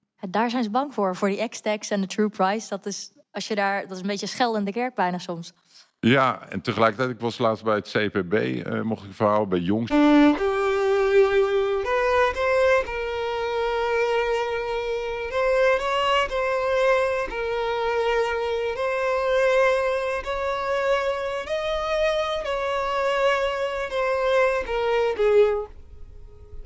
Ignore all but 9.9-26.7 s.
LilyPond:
\new Staff \with { instrumentName = "violin" } { \time 4/4 \tempo 4 = 122 d'4 g'2. | b'4 c''4 ais'2~ | ais'2. c''4 | cis''4 c''2 ais'4~ |
ais'2 c''2~ | c''4 cis''2~ cis''8 dis''8~ | dis''4. cis''2~ cis''8~ | cis''8 c''4. ais'4 gis'4 | }